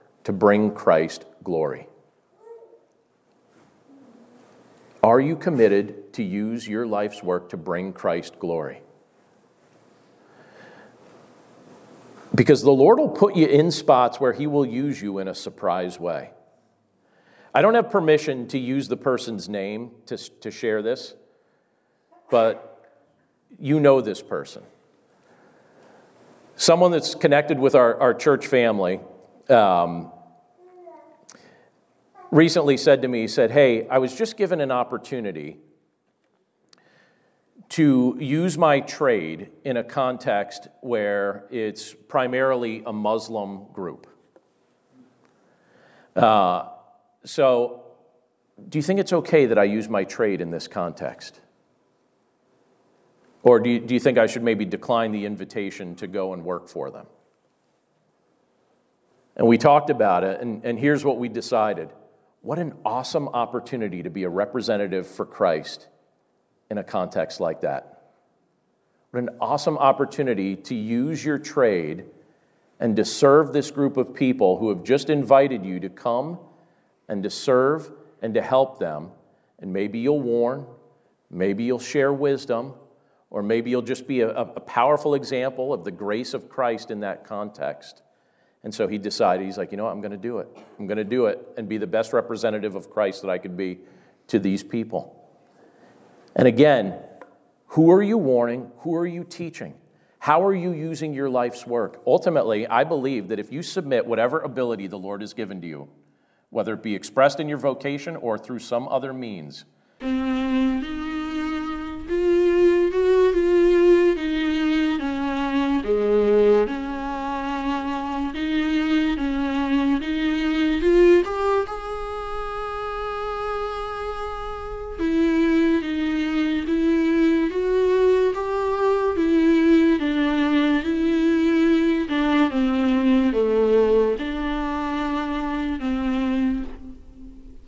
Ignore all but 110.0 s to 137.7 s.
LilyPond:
\new Staff \with { instrumentName = "viola" } { \time 4/4 \tempo 4 = 72 c'4 dis'4. f'4 fis'8 | f'4 dis'4 cis'4 gis4 | cis'2 dis'4 cis'4 | dis'4 f'8 g'8 gis'2~ |
gis'2 e'4 dis'4 | e'4 fis'4 g'4 e'4 | d'4 e'4. d'8 c'4 | a4 d'2 c'4 | }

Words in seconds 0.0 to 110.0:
to bring Christ glory? Are you committed to use your life's work to bring Christ glory? Because the Lord will put you in spots where He will use you in a surprise way. I don't have permission to use the person's name to, to share this, but you know this person. Someone that's connected with our, our church family um, recently said to me, he said, Hey, I was just given an opportunity to use my trade in a context where it's primarily a Muslim group. Uh, so, do you think it's okay that I use my trade in this context? Or do you, do you think I should maybe decline the invitation to go and work for them? And we talked about it, and, and here's what we decided. What an awesome opportunity to be a representative for Christ in a context like that. What an awesome opportunity to use your trade and to serve this group of people who have just invited you to come and to serve and to help them. And maybe you'll warn, maybe you'll share wisdom, or maybe you'll just be a, a powerful example of the grace of Christ in that context. And so he decided, he's like, you know what, I'm going to do it. I'm going to do it and be the best representative of Christ that I could be to these people. And again, who are you warning? Who are you teaching? How are you using your life's work? Ultimately, I believe that if you submit whatever ability the Lord has given to you, whether it be expressed in your vocation or through some other means,